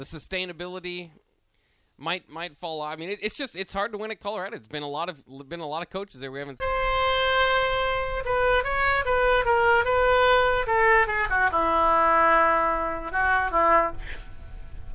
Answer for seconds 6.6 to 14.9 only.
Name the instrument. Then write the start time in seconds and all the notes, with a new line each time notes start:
oboe
6.60 C5
8.25 B4
8.63 C#5
9.05 B4
9.45 A#4
9.84 B4
10.66 A4
11.07 G#4
11.30 F#4
11.51 E4
13.12 F#4
13.51 E4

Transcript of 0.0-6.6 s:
sustainability might might fall off. I mean, it, it's just it's hard to win at Colorado. It's been a lot of been a lot of coaches there we haven't